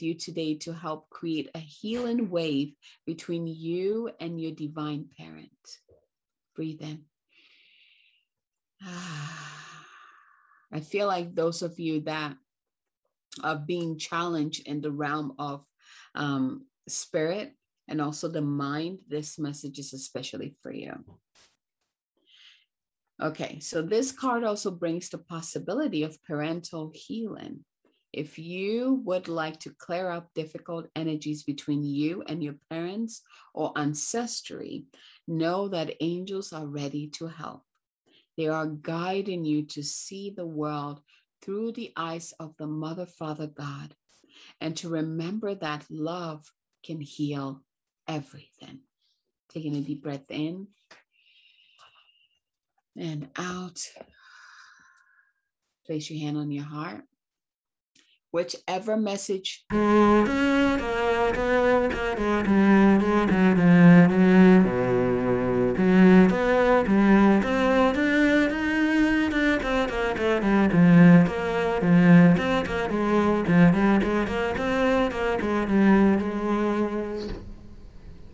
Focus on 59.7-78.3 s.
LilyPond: \new Staff \with { instrumentName = "cello" } { \time 4/4 \tempo 4 = 109 gis4 cis'4 ais4 b4 | ais8 gis8 g4 gis8 fis8 f4 | fis4 b,2 fis4 | b4 g4 c'4 d'4 |
dis'4. d'8 c'8 ais8 a8 g8 | f4 ais4 f4 c'8 ais8 | gis4 f8 g8 gis8 ais8 c'4 | ais8 gis8 g4 gis2 | }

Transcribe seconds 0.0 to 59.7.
you today to help create a healing wave between you and your divine parent. Breathe in. Ah. I feel like those of you that are being challenged in the realm of um, spirit and also the mind, this message is especially for you. Okay, so this card also brings the possibility of parental healing. If you would like to clear up difficult energies between you and your parents or ancestry, know that angels are ready to help. They are guiding you to see the world through the eyes of the Mother, Father, God, and to remember that love can heal everything. Taking a deep breath in and out. Place your hand on your heart. Whichever message